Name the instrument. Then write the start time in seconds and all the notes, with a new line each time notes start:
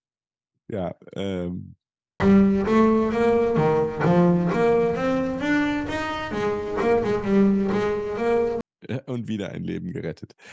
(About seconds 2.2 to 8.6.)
double bass
2.20 G3
2.66 A3
3.12 A#3
3.56 D#3
4.04 F3
4.52 A#3
4.95 C4
5.40 D4
5.88 D#4
6.31 G#3
6.80 A#3
7.04 G#3
7.24 G3
7.71 G#3
8.17 A#3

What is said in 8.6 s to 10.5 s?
und wieder ein Leben gerettet.